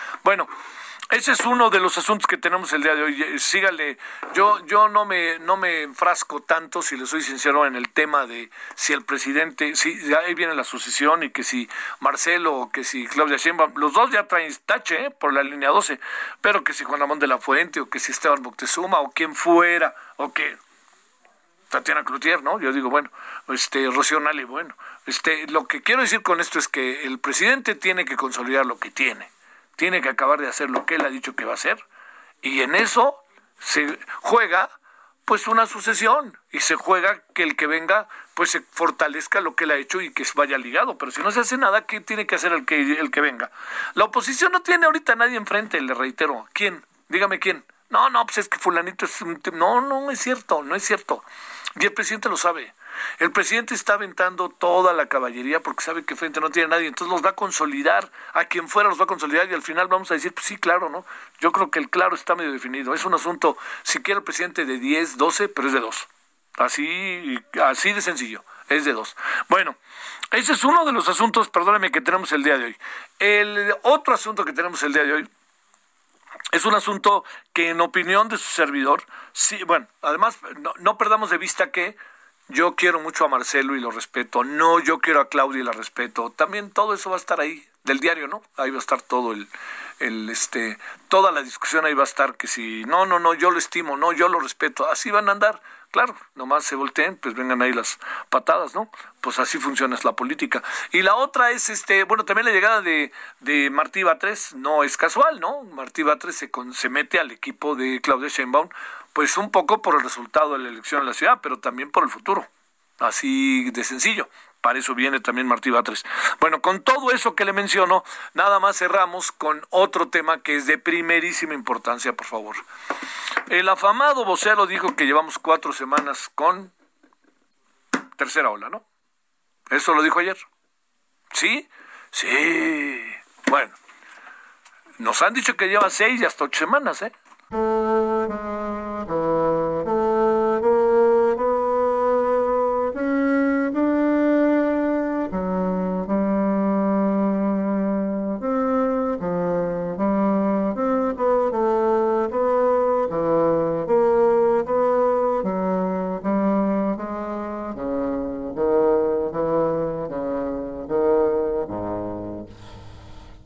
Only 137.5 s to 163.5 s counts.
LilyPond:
\new Staff \with { instrumentName = "bassoon" } { \time 4/4 \tempo 4 = 77 a4 gis4 e4 a4 | ais4 b2 cis'4 | d'2 fis4 g4~ | g2 c'4 f4 |
g4 c'8 b8 a4 b4 | e4 ais4 b4 fis4 | g4 gis4 cis4 dis4 | e4 cis4 dis4 gis,4 | }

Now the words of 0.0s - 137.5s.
Bueno, ese es uno de los asuntos que tenemos el día de hoy. Eh, sígale, yo, yo no me, no me enfrasco tanto, si le soy sincero, en el tema de si el presidente, si ahí viene la sucesión y que si Marcelo o que si Claudia Sheinbaum, los dos ya traen tache ¿eh? por la línea 12, pero que si Juan Ramón de la Fuente o que si Esteban Moctezuma o quien fuera, o que Tatiana Cloutier, ¿no? Yo digo, bueno, este, Rocío Nali, bueno, este, lo que quiero decir con esto es que el presidente tiene que consolidar lo que tiene tiene que acabar de hacer lo que él ha dicho que va a hacer y en eso se juega pues una sucesión y se juega que el que venga pues se fortalezca lo que él ha hecho y que vaya ligado, pero si no se hace nada, ¿qué tiene que hacer el que el que venga? La oposición no tiene ahorita nadie enfrente, le reitero. ¿Quién? Dígame quién. No, no, pues es que fulanito es un... No, no es cierto, no es cierto. Y el presidente lo sabe. El presidente está aventando toda la caballería porque sabe que frente no tiene nadie, entonces los va a consolidar, a quien fuera los va a consolidar y al final vamos a decir, pues sí, claro, ¿no? Yo creo que el claro está medio definido. Es un asunto, si quiere el presidente de 10, 12, pero es de dos. Así, así de sencillo, es de dos. Bueno, ese es uno de los asuntos, perdóneme, que tenemos el día de hoy. El otro asunto que tenemos el día de hoy es un asunto que en opinión de su servidor, sí, bueno, además no perdamos de vista que yo quiero mucho a Marcelo y lo respeto, no, yo quiero a Claudia y la respeto, también todo eso va a estar ahí, del diario, ¿no? Ahí va a estar todo el, el este, toda la discusión ahí va a estar que si, no, no, no, yo lo estimo, no, yo lo respeto, así van a andar, claro, nomás se volteen, pues vengan ahí las patadas, ¿no? Pues así funciona la política. Y la otra es, este, bueno, también la llegada de, de Martí Batres no es casual, ¿no? Martí Batres se, se mete al equipo de Claudia Sheinbaum, pues un poco por el resultado de la elección en la ciudad, pero también por el futuro. Así de sencillo. Para eso viene también Martí Batres. Bueno, con todo eso que le menciono, nada más cerramos con otro tema que es de primerísima importancia, por favor. El afamado vocero dijo que llevamos cuatro semanas con tercera ola, ¿no? Eso lo dijo ayer. ¿Sí? Sí. Bueno, nos han dicho que lleva seis y hasta ocho semanas, ¿eh?